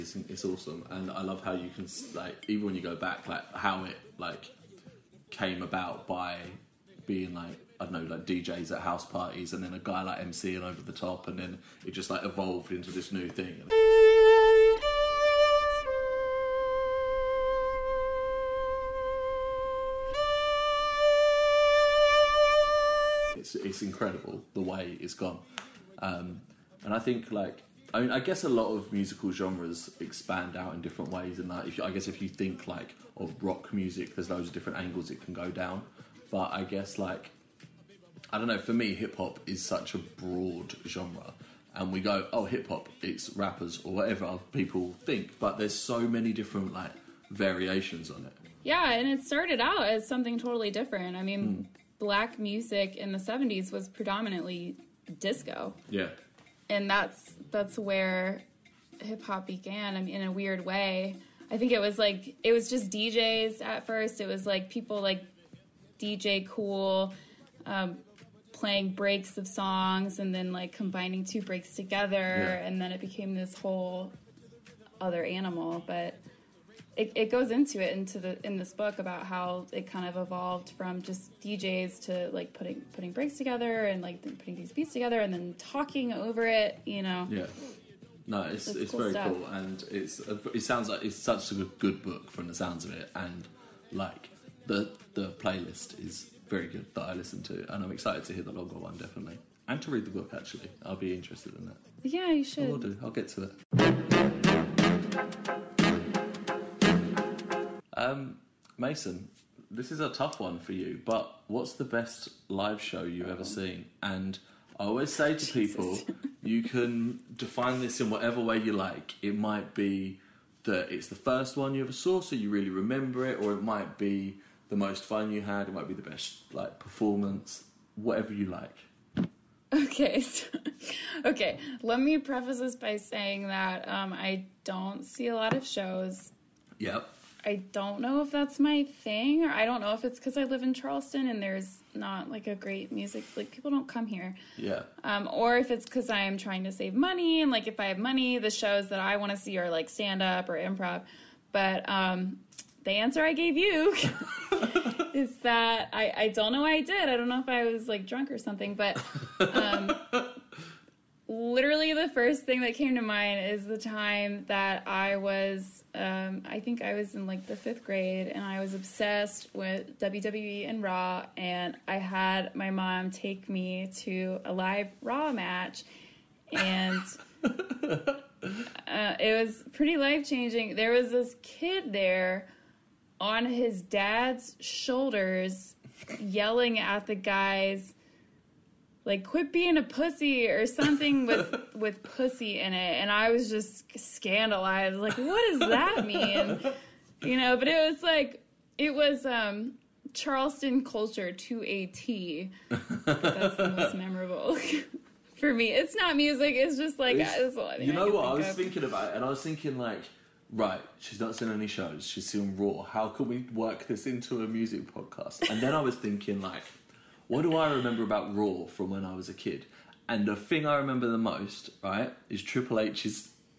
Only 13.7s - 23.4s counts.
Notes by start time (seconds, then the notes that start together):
13.70 A4
14.81 D5
15.85 C5
20.13 D5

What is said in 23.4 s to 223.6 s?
it's it's incredible the way it's gone. Um, and I think like I mean I guess a lot of musical genres expand out in different ways, and that if you, I guess if you think like of rock music, there's loads of different angles it can go down. But I guess like I don't know. For me, hip hop is such a broad genre, and we go, "Oh, hip hop, it's rappers or whatever people think." But there's so many different like variations on it. Yeah, and it started out as something totally different. I mean, Hmm. black music in the '70s was predominantly disco. Yeah, and that's that's where hip hop began. I mean, in a weird way. I think it was like it was just DJs at first. It was like people like DJ Cool um, playing breaks of songs and then like combining two breaks together, Yeah. and then it became this whole other animal. But it, it goes into it into the in this book about how it kind of evolved from just DJs to like putting putting breaks together and like putting these beats together and then talking over it. You know, yeah. No, it's That's it's cool very stuff. cool, and it's it sounds like it's such a good, good book from the sounds of it, and like the the playlist is very good that I listen to, and I'm excited to hear the longer one definitely, and to read the book. Actually, I'll be interested in that. Yeah, you should. I will do. I'll get to it. Um, Mason, this is a tough one for you, but what's the best live show you've ever seen? And I always say to people, you can define this in whatever way you like. It might be that it's the first one you ever saw, so you really remember it, or it might be the most fun you had. It might be the best like performance, whatever you like. Okay, so, okay. Let me preface this by saying that um, I don't see a lot of shows. Yep. I don't know if that's my thing, or I don't know if it's because I live in Charleston and there's not like a great music. Like people don't come here, Yeah. um, or if it's because I am trying to save money and like if I have money, the shows that I want to see are like stand up or improv. But um, the answer I gave you is that I, I don't know why I did. I don't know if I was like drunk or something, but um, literally the first thing that came to mind is the time that I was, um, I think I was in like the fifth grade and I was obsessed with WWE and Raw. And I had my mom take me to a live Raw match. And uh, it was pretty life changing. There was this kid there on his dad's shoulders yelling at the guys like quit being a pussy or something with with pussy in it and i was just scandalized like what does that mean you know but it was like it was um charleston culture to a t that's the most memorable for me it's not music it's just like It's- I think you know can what I was of. thinking about, and I was thinking like, right, she's not seen any shows. She's seen Raw. How can we work this into a music podcast? And then I was thinking like, what do I remember about Raw from when I was a kid? And the thing I remember the most, right, is Triple H's